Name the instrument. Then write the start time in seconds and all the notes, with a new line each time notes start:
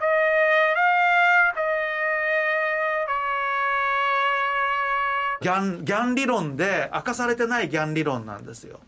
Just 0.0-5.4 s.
trumpet
0.00 D#5
0.75 F5
1.56 D#5
3.07 C#5